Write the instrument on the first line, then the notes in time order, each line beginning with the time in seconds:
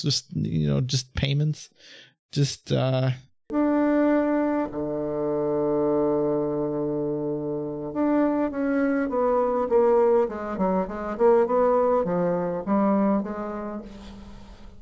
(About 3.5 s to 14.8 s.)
bassoon
3.50 D4
4.71 D3
7.93 D4
8.50 C#4
9.09 B3
9.69 A#3
10.28 G#3
10.57 F#3
10.87 G#3
11.17 A#3
11.46 B3
12.04 F3
12.65 G3
13.22 G#3